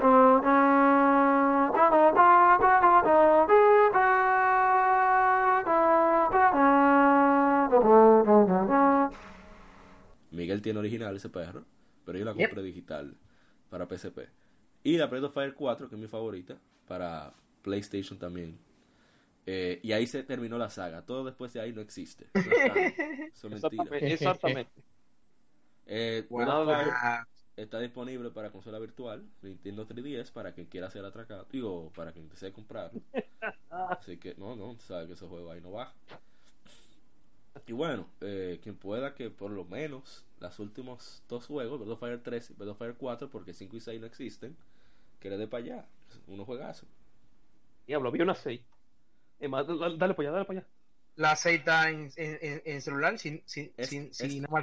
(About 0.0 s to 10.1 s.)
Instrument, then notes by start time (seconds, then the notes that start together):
trombone
0.00 C4
0.42 C#4
1.75 E4
1.91 D#4
2.16 F4
2.61 F#4
2.82 F4
3.04 D#4
3.48 G#4
3.93 F#4
5.65 E4
6.32 F#4
6.52 C#4
7.70 B3
7.82 A3
8.25 G#3
8.46 F#3
8.67 C#4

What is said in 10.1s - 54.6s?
Miguel tiene original ese perro, pero yo la Yep. compré digital para PSP. Y la Breath of Fire 4, que es mi favorita, para PlayStation también. Eh, y ahí se terminó la saga. Todo después de ahí no existe. No está. Eso es mentira. Exactamente. Eh, Wow. Breath of Fire está disponible para consola virtual, Nintendo 3DS, para quien quiera ser atracado. Digo, para quien desee comprar. Así que, no, no, sabe que ese juego ahí no baja. Y bueno, eh, quien pueda que por lo menos los últimos dos juegos, Breath of Fire 3 y Breath of Fire 4, porque 5 y 6 no existen, que le dé para allá. Uno juegazo. Diablo, vi una 6. Es más, dale, dale para allá, dale para allá. la aceita en, en, en- en celular, si, si, Es- si, si es- no mal